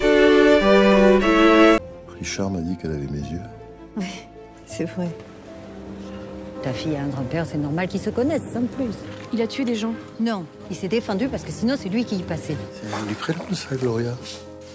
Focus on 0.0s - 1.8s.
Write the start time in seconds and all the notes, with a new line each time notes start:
0.00 D4 F#4 A4 D5
0.58 G3 G4 B4
0.92 F#4
1.20 A3 E4 C#5 E5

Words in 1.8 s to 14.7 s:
Richard m'a dit qu'elle avait mes yeux. Oui, c'est vrai. Ta fille a un grand-père, c'est normal qu'ils se connaissent, sans plus. Il a tué des gens. Non, il s'est défendu parce que sinon c'est lui qui y passait. C'est du prénom, ça, Gloria.